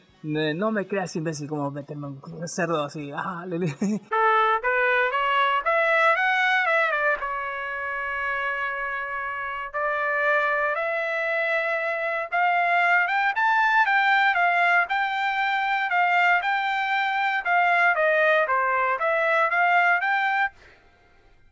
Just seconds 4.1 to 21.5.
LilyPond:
\new Staff \with { instrumentName = "trumpet" } { \time 4/4 \tempo 4 = 117 a'4 b'4 cis''4 e''4 | fis''4 e''8 d''8 cis''2~ | cis''2. d''4~ | d''4 e''2. |
f''4. g''8 a''4 g''4 | f''4 g''2 f''4 | g''2 f''4 dis''4 | c''4 e''4 f''4 g''4 | }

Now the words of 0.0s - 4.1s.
no me creas imbécil como meterme un cerdo así, ah, le- le-